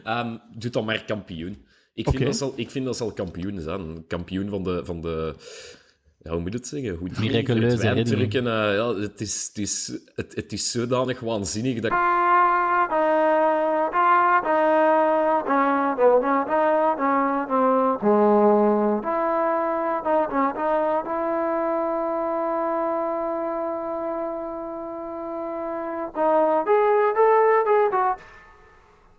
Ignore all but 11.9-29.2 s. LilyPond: \new Staff \with { instrumentName = "trombone" } { \time 4/4 \tempo 4 = 118 f'2 dis'2 | f'4 dis'2 cis'4 | b8 cis'8 dis'4 cis'4 c'4 | gis2 e'2 |
dis'8 cis'8 dis'4 e'2~ | e'1~ | e'1 | dis'4 gis'4 a'4 gis'8 fis'8 | }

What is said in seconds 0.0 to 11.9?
um, doe dan maar kampioen. Ik, okay. vind dat zal, ik vind dat zal kampioen zijn. Kampioen van de, van de ja, hoe moet je het zeggen? Hoe Miraculeuze wijntrukken, eh, ja, het is, het, is, het, het is zodanig waanzinnig dat